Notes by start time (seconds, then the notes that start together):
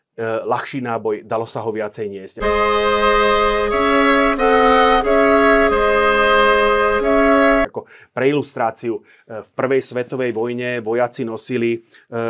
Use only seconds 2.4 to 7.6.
2.40 G#3 G#4 C5 D#5
3.70 C#4 C#5 E5
4.36 C4 A4 D#5 F#5
5.01 C#4 G#4 C#5 E5
5.69 G#3 C5 D#5
7.00 C#4 C#5 E5